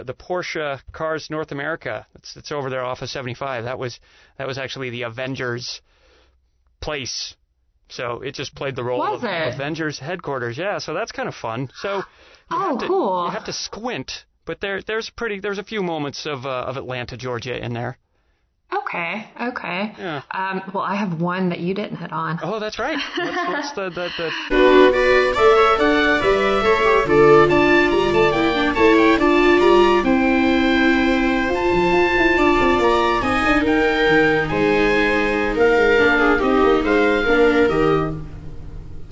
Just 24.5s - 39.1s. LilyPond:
<<
  \new Staff \with { instrumentName = "oboe" } { \time 4/4 \tempo 4 = 141 b'4 d''4 e''4 fis''4 | e''2 d''4 a''4 | ais''8 a''8 g''4 a''8 g''8 a''4 | ais''4 g''2.~ |
g''8 a''2. ais''8~ | ais''8 gis''4 g''2 gis''8~ | gis''2 f''2 | dis''4 f''2 dis''4 | }
  \new Staff \with { instrumentName = "viola" } { \time 4/4 fis'4 b'4 d''8 cis''8 d''4~ | d''4 cis''4 a'4 d''4~ | d''2 cis''4 d''4~ | d''4 c''2.~ |
c''2~ c''8 d''4.~ | d''8 dis''4 ais'2 c''8~ | c''2 ais'4. gis'8 | g'4 c''4 ais'2 | }
  \new Staff \with { instrumentName = "viola" } { \time 4/4 d'4 fis'4 a'2 | b'4 a'8 g'8 f'2~ | f'4 e'8 d'8 e'4 f'4~ | f'4 e'2.~ |
e'8 f'2.~ f'8~ | f'8 dis'2.~ dis'8~ | dis'2. d'4 | dis'2 d'4 g'4 | }
  \new Staff \with { instrumentName = "tuba" } { \time 4/4 b2 a4 d'4 | g4 a4 d4 d'4 | g8 a8 ais4 a4 d'4 | g4 c'2.~ |
c'8 f'8 f8 f'8 e'8 d'8 c'8 ais8~ | ais8 c'8 d'8 dis'4 dis4 gis8~ | gis2 ais8 gis8 ais4 | c'8 ais8 gis4 ais4 dis4 | }
>>